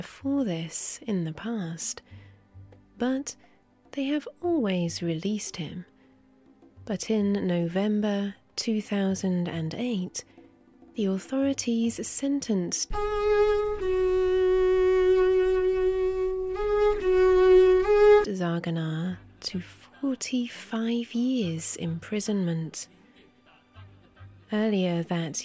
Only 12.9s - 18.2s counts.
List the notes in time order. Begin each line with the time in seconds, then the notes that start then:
12.93 G#4
13.79 F#4
16.55 G#4
17.01 F#4
17.84 G#4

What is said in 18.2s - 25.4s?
Zarganar to 45 years imprisonment. Earlier that